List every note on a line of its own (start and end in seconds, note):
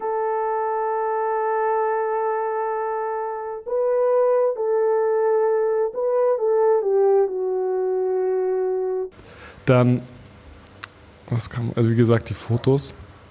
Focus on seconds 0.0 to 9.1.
0.00 3.64 A4
3.66 4.55 B4
4.55 5.92 A4
5.93 6.38 B4
6.38 6.82 A4
6.82 7.27 G4
7.27 9.09 F#4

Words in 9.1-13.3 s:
dann, was kann man, also wie gesagt, die Fotos.